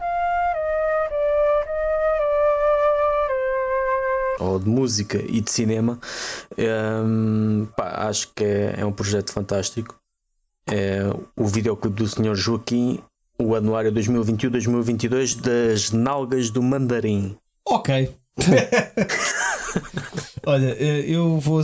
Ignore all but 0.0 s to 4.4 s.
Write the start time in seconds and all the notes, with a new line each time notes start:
0.00 F5
0.54 D#5
1.10 D5
1.65 D#5
2.19 D5
3.28 C5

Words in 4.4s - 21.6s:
ou de música e de cinema. Pá, acho que é, é um projeto fantástico é o videoclipe do Sr. Joaquim, o anuário 2021-2022 das Nalgas do Mandarim. Ok. Olha, eh, eu vou